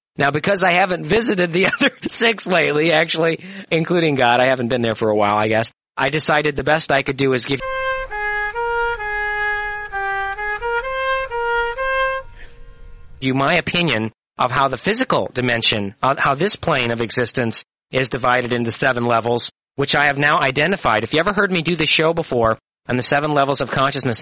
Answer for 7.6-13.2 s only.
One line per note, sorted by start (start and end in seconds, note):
7.60 8.06 C5
8.09 8.53 G#4
8.53 8.97 A#4
8.97 9.89 G#4
9.91 10.36 G4
10.36 10.59 G#4
10.61 10.82 A#4
10.82 11.27 C5
11.30 11.75 A#4
11.76 12.22 C5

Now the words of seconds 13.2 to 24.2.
you my opinion of how the physical dimension, uh, how this plane of existence is divided into seven levels, which I have now identified. If you ever heard me do this show before on the seven levels of consciousness